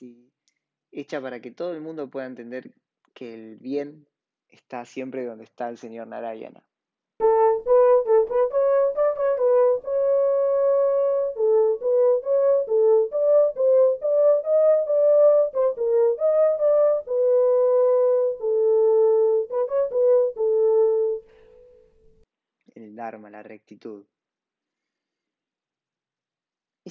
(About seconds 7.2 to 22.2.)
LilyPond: \new Staff \with { instrumentName = "horn" } { \time 4/4 \tempo 4 = 137 a'4 b'4 a'8 b'8 cis''4 | d''8 cis''8 b'4 cis''2~ | cis''4. a'4 b'4 cis''8~ | cis''8 a'4 d''4 c''4 d''8~ |
d''8 dis''4 d''4. c''8 ais'8~ | ais'8 dis''4 d''4 b'4.~ | b'4. a'2~ a'8 | b'8 cis''8 b'4 a'2 | }